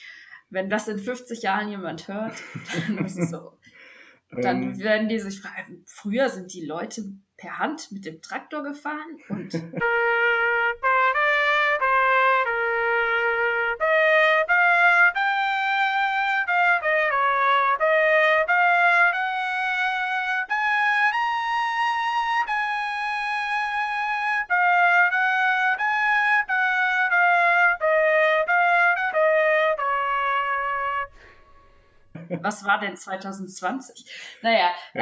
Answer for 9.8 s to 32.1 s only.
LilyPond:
\new Staff \with { instrumentName = "trumpet" } { \time 4/4 \tempo 4 = 90 ais'4. c''8 d''4 c''4 | ais'2 dis''4 f''4 | g''2 f''8 dis''8 cis''4 | dis''4 f''4 fis''2 |
gis''4 ais''2 gis''4~ | gis''2 f''4 fis''4 | gis''4 fis''4 f''4 dis''4 | f''8. fis''16 dis''4 cis''2 | }